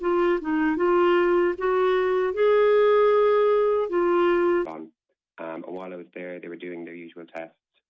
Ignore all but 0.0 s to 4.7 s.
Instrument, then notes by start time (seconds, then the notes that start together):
clarinet
0.00 F4
0.40 D#4
0.76 F4
1.58 F#4
2.33 G#4
3.89 F4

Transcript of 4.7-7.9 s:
on. Um, and while I was there, they were doing their usual tests